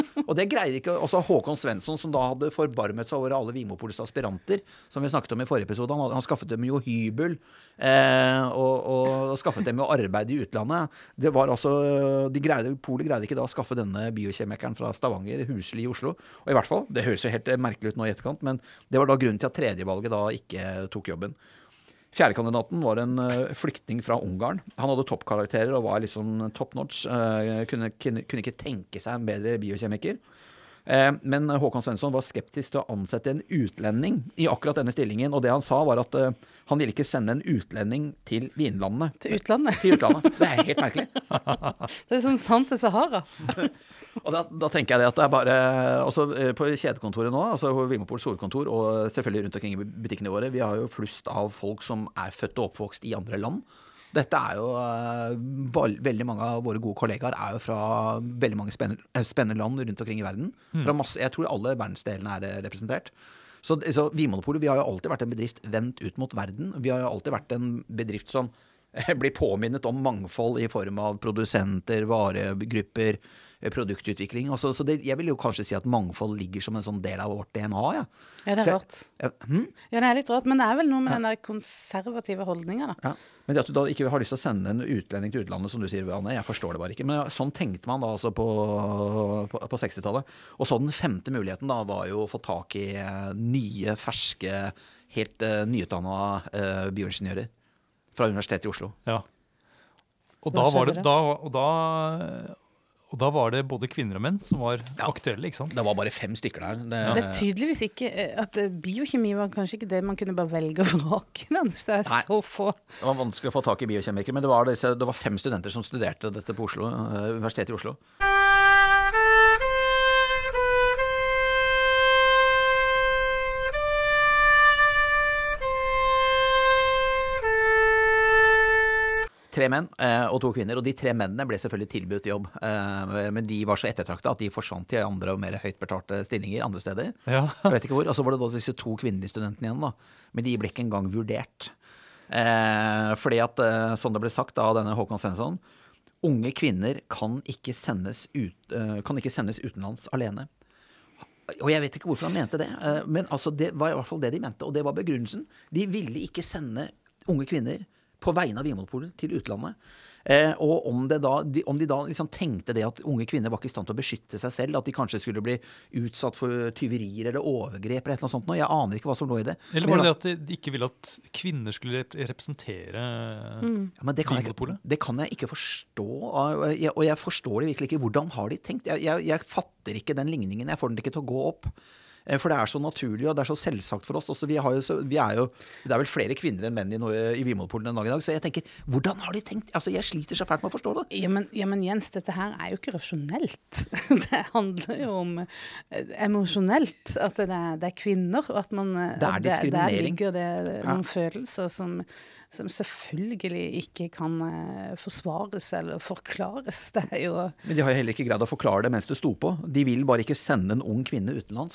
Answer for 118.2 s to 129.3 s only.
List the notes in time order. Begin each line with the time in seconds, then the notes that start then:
118.20 G4
119.12 A4
119.59 C5
120.53 B4
120.97 C5
123.72 D5
125.61 C5
127.41 A4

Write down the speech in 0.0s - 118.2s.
Og det greide ikke også Håkon Svensson, som da hadde forbarmet seg over alle Vimopols aspiranter, som vi snakket om i forrige episode. Han, han skaffet dem jo hybel, eh, og, og skaffet dem jo arbeid i utlandet. Det var altså, de greide, Polet greide ikke da å skaffe denne biokjemikeren fra Stavanger huslig i Oslo. Og i hvert fall, det høres jo helt eh, merkelig ut nå i etterkant, men det var da grunnen til at tredjevalget da ikke tok jobben. Fjerdekandidaten var en eh, flyktning fra Ungarn. Han hadde toppkarakterer og var liksom top notch. eh, kunne, kunne, ikke tenke seg en bedre biokjemiker. Eh, Men Håkon Svensson var skeptisk til å ansette en utlending i akkurat denne stillingen. Og det han sa, var at han ville ikke sende en utlending til vinlandet. Til utlandet. Til utlandet. Det er helt merkelig. Det er som sant til Sahara. Og da, da tenker jeg det at det er bare også eh, På kjedekontoret nå, altså Vinmopols hovedkontor, og selvfølgelig rundt omkring i butikkene våre, vi har jo flust av folk som er født og oppvokst i andre land. Dette er jo eh, Veldig mange av våre gode kollegaer er jo fra veldig mange spennende, eh, spennende land rundt omkring i verden. Fra masse, jeg tror alle verdensdelene er eh, representert. Så, så Vinmonopolet vi har jo alltid vært en bedrift vendt ut mot verden. Vi har jo alltid vært en bedrift som blir påminnet om mangfold i form av produsenter, varegrupper, produktutvikling. Også, så det, jeg vil jo kanskje si at mangfold ligger som en sånn del av vårt DNA. Ja, Ja, det er rart. jeg- Ja, hm? Ja, det er litt rart, men det er vel noe med den der konservative holdninga, da. ja. Men det at du da ikke har lyst til å sende en utlending til utlandet, som du sier, Anne, jeg forstår det bare ikke. Men sånn tenkte man da altså på, på, på 60-tallet. Og så den femte muligheten da var jo å få tak i eh, nye, ferske, helt uh, nyutdanna uh, bioingeniører fra Universitetet i Oslo. Ja. Og da, var det, da, og, da, og da var det både kvinner og menn som var aktuelle, ikke sant? Det var bare fem stykker der. Det, Det er tydeligvis ikke eh, at eh, biokjemi var kanskje ikke det man kunne bare velge og vrake. Hvis det er Nei. så få. Det var vanskelig å få tak i biokjemikere, men det var, disse, det var fem studenter som studerte dette på Oslo, eh, Universitetet i Oslo.